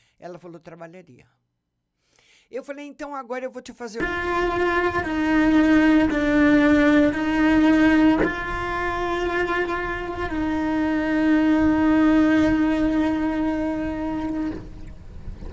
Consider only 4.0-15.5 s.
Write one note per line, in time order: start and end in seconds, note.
4.00 5.03 F4
5.03 6.08 D#4
6.10 7.12 D4
7.12 8.18 D#4
8.23 10.29 F4
10.29 14.50 D#4